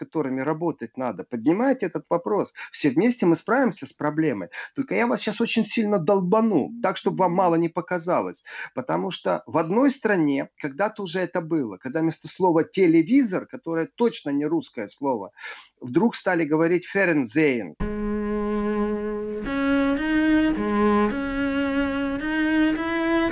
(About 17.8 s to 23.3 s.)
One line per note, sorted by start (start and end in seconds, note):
17.80 19.44 G#3
19.45 19.97 C#4
19.97 20.52 D#4
20.56 21.10 G#3
21.10 22.20 C#4
22.20 22.75 D#4
22.76 23.31 E4